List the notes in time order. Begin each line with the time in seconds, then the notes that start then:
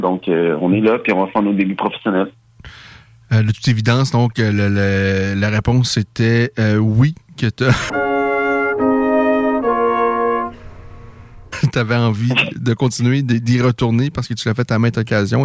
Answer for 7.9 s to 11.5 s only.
7.90 C#4 G#4 F5
8.77 C4 D#4 D#5
9.61 A#3 F4 A#4 C#5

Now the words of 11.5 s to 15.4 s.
avais envie de continuer, d'y retourner parce que tu l'as fait à maintes occasions.